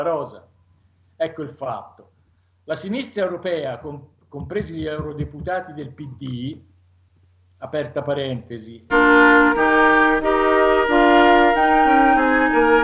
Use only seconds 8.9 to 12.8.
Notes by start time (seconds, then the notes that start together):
8.90 A#3 D4 F4 A#4
9.55 D#3 D#4 G4
10.20 D#4 G4 A#4 D#5
10.87 D4 F4 F5
11.54 D#4 G5
11.85 C#4
12.15 C4 G#4 G#5
12.52 A#3 A#4